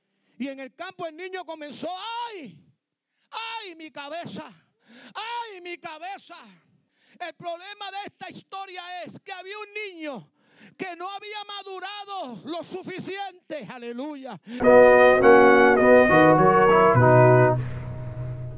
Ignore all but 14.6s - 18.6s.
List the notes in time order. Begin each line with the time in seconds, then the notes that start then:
14.60 B3 F#4 D#5
15.20 A#3 C#4 F#5
15.76 B3 D#5
16.09 D#3 F#4 B4
16.37 F#3 A#4 C#5
16.70 E4
16.94 B2 D#4 F#4 B4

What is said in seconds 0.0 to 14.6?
Y en el campo el niño comenzó, ay, ay mi cabeza, ay mi cabeza. El problema de esta historia es que había un niño que no había madurado lo suficiente, aleluya.